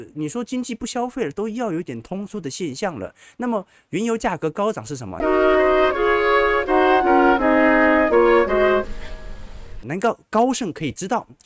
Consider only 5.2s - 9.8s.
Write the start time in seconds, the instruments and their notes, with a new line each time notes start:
5.20 bassoon D#4, clarinet F#4, oboe A#4, flute D#5
5.58 oboe C5
5.91 bassoon F4, clarinet G#4, flute C#5, oboe C#5
6.64 bassoon D#4, clarinet F#4, oboe C5, flute F#5
7.00 bassoon C#4, clarinet F4, oboe A#4
7.36 bassoon C4, clarinet D#4, oboe G#4, flute D#5
8.09 bassoon A#3, clarinet F4, oboe C#5, flute C#5
8.45 bassoon G#3, clarinet F#4, oboe C5, flute D#5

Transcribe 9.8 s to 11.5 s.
难道高盛可以知道